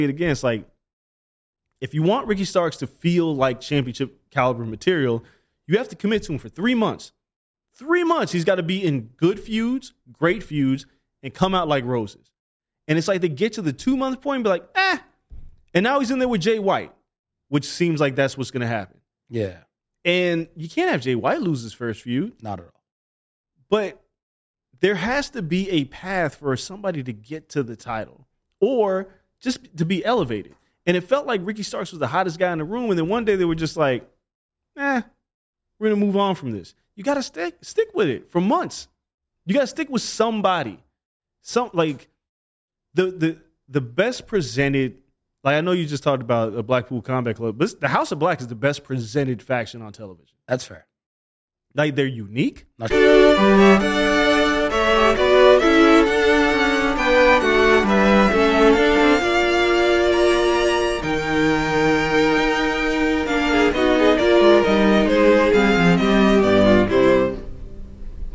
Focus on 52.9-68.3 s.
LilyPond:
<<
  \new Staff \with { instrumentName = "violin" } { \time 4/4 \tempo 4 = 133 d''4. e''8 fis''2 | e''4 d''4 e''4 fis''4~ | fis''4 g''4 fis''4 e''4~ | e''4 f''2. |
ais''2 g''2~ | g''2. f''4 | dis''4 d''4 dis''4 c''4 | f''4 dis''4 d''4 c''4 | }
  \new Staff \with { instrumentName = "violin" } { \time 4/4 a'4 b'8 cis''8 d''2 | cis''4 b'4 a'2~ | a'4 b'4 fis'4 b'4 | a'2 d''2~ |
d''2 ais'2~ | ais'2.~ ais'8 gis'8 | fis'8 gis'8 ais'2 gis'4~ | gis'4 g'4. f'8 e'4 | }
  \new Staff \with { instrumentName = "viola" } { \time 4/4 fis'4 g'4 a'2~ | a'8 g'8 fis'4 e'4 d'4~ | d'1 | cis'4 d'4 f'2~ |
f'2 dis'2~ | dis'2. d'4 | dis'4 f'4 dis'2 | c'2 b4 g4 | }
  \new Staff \with { instrumentName = "cello" } { \time 4/4 d'4 g4 d'2 | a4 b4 cis'4 d'4 | cis'4 b4 a4 g4 | a4 d'8 c'8 ais2~ |
ais2 dis2~ | dis4 dis'2 ais4 | b4 ais8 gis8 g4 gis4 | g8 f8 g4 g,4 c4 | }
>>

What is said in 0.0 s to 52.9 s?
it again. It's like if you want Ricky Starks to feel like championship caliber material, you have to commit to him for three months. Three months, he's got to be in good feuds, great feuds, and come out like roses. And it's like they get to the two month point and be like, eh. And now he's in there with Jay White, which seems like that's what's going to happen. Yeah, And you can't have Jay White lose his first feud, not at all. but there has to be a path for somebody to get to the title or just to be elevated. And it felt like Ricky Starks was the hottest guy in the room. And then one day they were just like, eh, we're going to move on from this. You got to stick, stick with it for months. You got to stick with somebody. Some like the, the, the best presented, like I know you just talked about a Blackpool Combat Club, but the House of Black is the best presented faction on television. That's fair. Like they're unique. Not